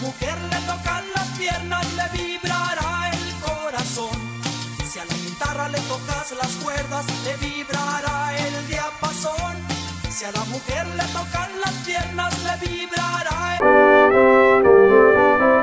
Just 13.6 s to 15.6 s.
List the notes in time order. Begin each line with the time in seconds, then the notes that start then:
13.60 B3 D4 G4 D5
14.10 C4 E5
14.62 G3 A#3 D5
14.88 A3 C4
15.14 B3 D4
15.38 C4 E4 C5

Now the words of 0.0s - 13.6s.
mujer le tocan las piernas, le vibrará el corazón. Si a la guitarra le tocas las cuerdas, le vibrará el diapasón. Si a la mujer le tocan las piernas, le vibrará